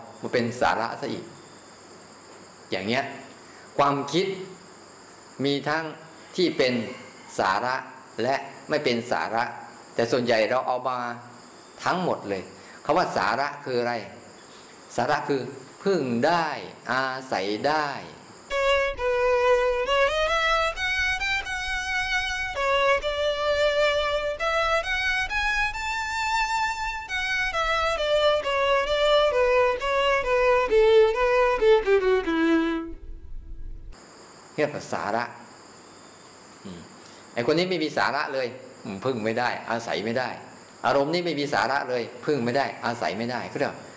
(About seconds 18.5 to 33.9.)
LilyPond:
\new Staff \with { instrumentName = "violin" } { \time 4/4 \tempo 4 = 133 cis''4 b'2 cis''8 dis''8 | e''4 fis''4 g''8 fis''4.~ | fis''4 cis''4 d''2~ | d''4 e''4 fis''4 gis''4 |
a''2. fis''4 | e''4 d''4 cis''4 d''4 | b'4 cis''4 b'4 a'4 | b'4 a'8 g'8 fis'8 e'4. | }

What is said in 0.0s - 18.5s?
มาเป็นสาระซะอีกอย่างเงี้ยความคิดมีทั้งที่เป็นสาระและไม่เป็นสาระแต่ส่วนใหญ่เราเอามาทั้งหมดเลยคาว่าสาระคืออะไรสาระคือพึ่งได้อาศัยได้